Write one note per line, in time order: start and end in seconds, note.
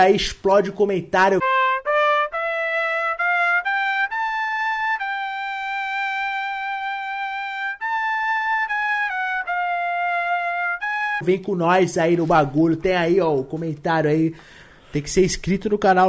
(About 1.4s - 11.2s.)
1.40 1.83 C5
1.85 2.30 D5
2.32 3.17 E5
3.17 3.62 F5
3.64 4.09 G5
4.10 4.99 A5
4.99 7.79 G5
7.80 8.68 A5
8.68 9.09 G#5
9.09 9.43 F#5
9.46 10.80 F5
10.80 11.21 G#5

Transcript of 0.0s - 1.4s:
aí, explode o comentário,